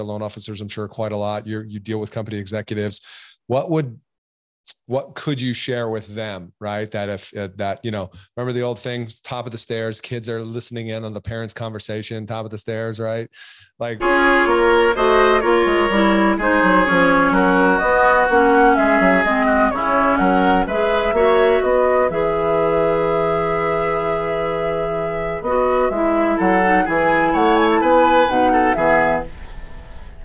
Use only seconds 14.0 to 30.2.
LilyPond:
<<
  \new Staff \with { instrumentName = "flute" } { \time 4/4 \tempo 4 = 126 cis''2 dis''4 cis''4~ | cis''4 c''4 cis''4 ais'4 | dis''4 fis''4 e''4 dis''4 | cis''4 fis''4 e''2 |
dis''4 e''2.~ | e''1 | dis''4 e''4 fis''4 gis''4 | fis''8 gis''16 a''16 gis''4 fis''4 e''4 | }
  \new Staff \with { instrumentName = "oboe" } { \time 4/4 gis'4 ais'4 c''4 ais'4~ | ais'4 gis'2 fis'4~ | fis'2 gis'4. fis'8 | e'4 ais'4 b'4 cis''4 |
b'1~ | b'1~ | b'2 a'4 gis'4 | cis''4 b'4. a'8 gis'4 | }
  \new Staff \with { instrumentName = "clarinet" } { \time 4/4 f'2 fis'4 f'4 | e'4 dis'4 cis'2 | b4 cis'2 c'4 | cis'2 gis'4 fis'4~ |
fis'4 gis'2.~ | gis'1 | fis'4 e'4. dis'8 e'4~ | e'2 dis'4 b4 | }
  \new Staff \with { instrumentName = "bassoon" } { \time 4/4 cis'4 ais4 a4 ais8 gis8 | g4 gis8 fis8 f4 fis4 | b4 ais4 gis8 fis8 gis4 | cis4 fis4 gis4 ais4 |
b4 e2.~ | e1 | b4 gis4 fis4 e4 | a4 b4 b,4 e4 | }
>>